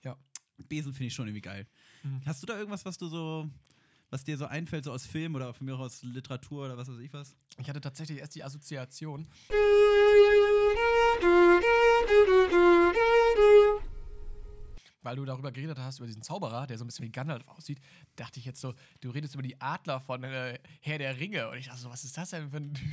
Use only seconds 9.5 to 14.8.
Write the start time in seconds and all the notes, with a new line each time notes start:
9.50 G#4
10.75 A#4
11.21 F4
11.61 A#4
12.07 G#4
12.27 F#4
12.51 F4
12.93 A#4
13.35 G#4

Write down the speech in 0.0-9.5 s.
ja. Besen finde ich schon irgendwie geil. Mhm. Hast du da irgendwas, was du so, was dir so einfällt, so aus Film oder von mir auch aus Literatur oder was weiß ich was? Ich hatte tatsächlich erst die Assoziation,